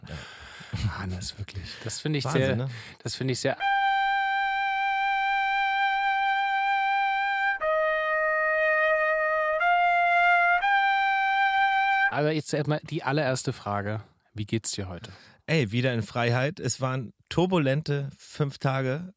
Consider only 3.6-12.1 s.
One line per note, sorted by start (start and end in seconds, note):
3.60 7.60 G5
7.60 9.60 D#5
9.60 10.60 F5
10.60 12.10 G5